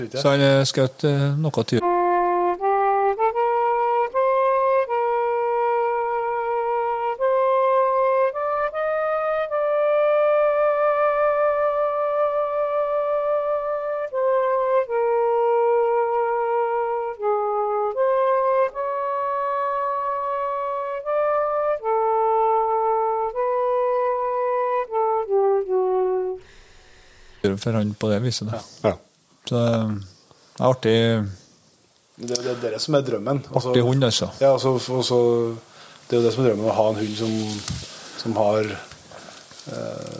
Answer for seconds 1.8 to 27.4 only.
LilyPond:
\new Staff \with { instrumentName = "saxophone" } { \time 4/4 \tempo 4 = 78 f'4 g'8. a'16 ais'4 c''4 | ais'2. c''4~ | c''8 d''8 dis''4 d''2~ | d''1 |
c''4 ais'2. | gis'4 c''4 cis''2~ | cis''4 d''4 a'2 | b'2 a'8 g'8 fis'4 | }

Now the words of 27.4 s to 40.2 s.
jorden for han på det viset. Da. Ja. Så eh, det er artig, Det, er jo det som er drømmen. Også, artig hund, altså. Ja, også, også, det er jo det som er drømmen, å ha en hund som, som har eh,